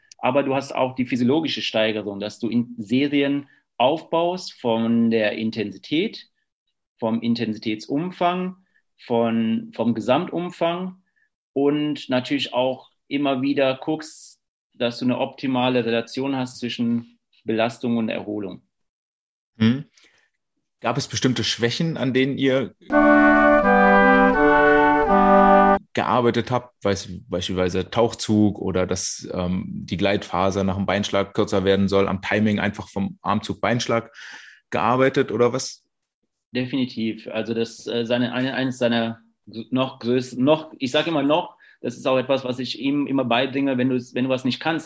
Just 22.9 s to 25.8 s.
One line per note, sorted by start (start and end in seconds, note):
22.90 23.62 A3
22.90 23.61 D4
22.90 23.62 F#4
22.90 23.63 D5
23.61 24.34 G3
23.61 23.99 B3
23.61 24.32 G4
23.61 24.33 B4
24.00 24.36 C4
24.32 25.06 D3
24.32 25.04 D4
24.32 25.05 F#4
24.32 25.05 A4
25.04 25.77 G3
25.04 25.77 B3
25.04 25.77 D4
25.04 25.77 G4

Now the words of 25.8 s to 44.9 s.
gearbeitet habt, beispielsweise Tauchzug oder dass ähm, die Gleitphase nach dem Beinschlag kürzer werden soll, am Timing einfach vom Armzug-Beinschlag gearbeitet oder was? Definitiv. Also das äh, seine, eine, eines seiner noch größten, noch, ich sage immer noch, das ist auch etwas, was ich ihm immer beibringe, wenn du, wenn du was nicht kannst,